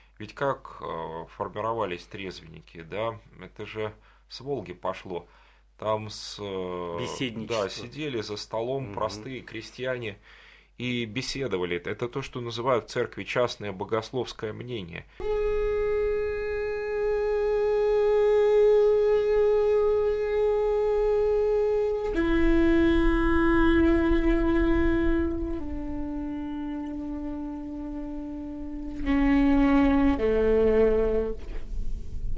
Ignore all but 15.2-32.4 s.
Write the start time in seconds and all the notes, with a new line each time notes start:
15.20 G#4
22.14 E4
25.59 D4
29.04 C#4
30.17 A3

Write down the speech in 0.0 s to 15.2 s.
Ведь как э, формировались трезвенники, да, это же с Волги пошло. Там с, э, да, сидели за столом угу. простые крестьяне и беседовали. Это то, что называют в церкви частное богословское мнение.